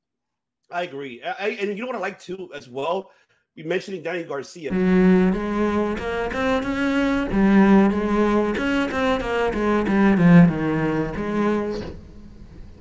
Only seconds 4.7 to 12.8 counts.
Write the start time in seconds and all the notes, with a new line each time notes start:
4.70 F#3
5.32 G#3
5.98 A#3
6.33 C4
6.62 C#4
7.32 G3
7.90 G#3
8.57 C#4
8.91 C4
9.20 A#3
9.53 G#3
9.87 G3
10.18 F3
10.48 D#3
11.16 G#3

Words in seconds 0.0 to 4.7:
I agree. I, and you know what I like too, as well? We mentioning Danny Garcia.